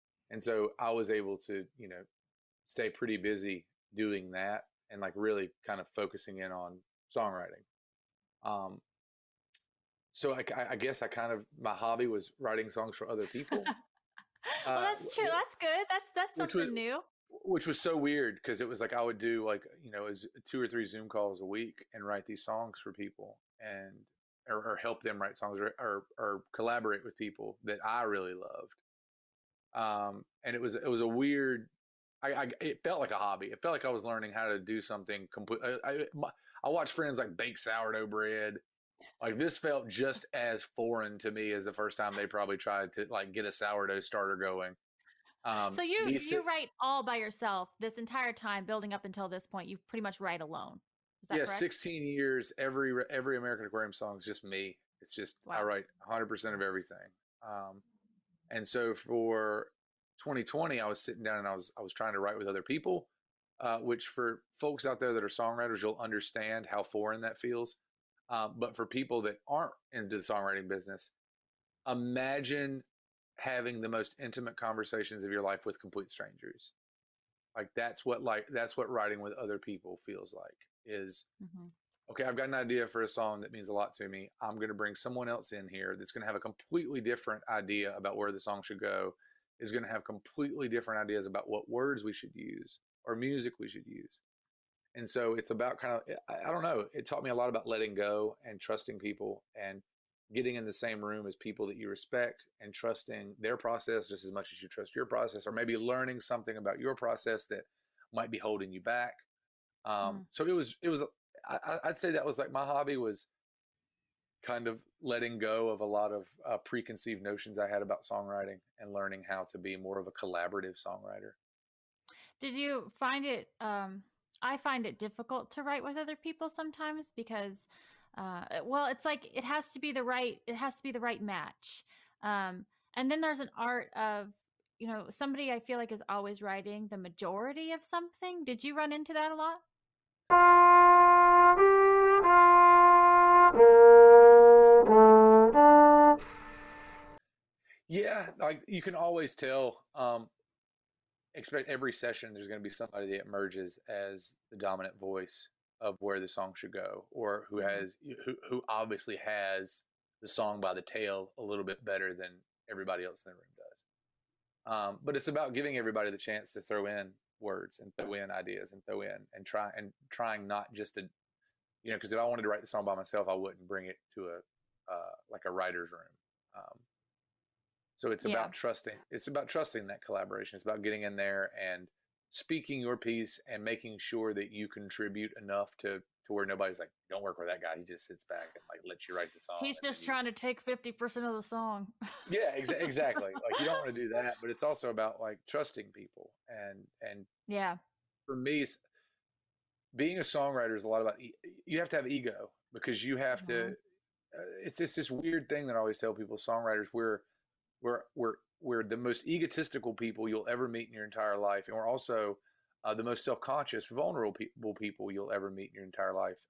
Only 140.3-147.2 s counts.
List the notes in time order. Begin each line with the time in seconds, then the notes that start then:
140.30 F4
141.57 G4
142.23 F4
143.55 A#3
144.87 A3
145.53 D4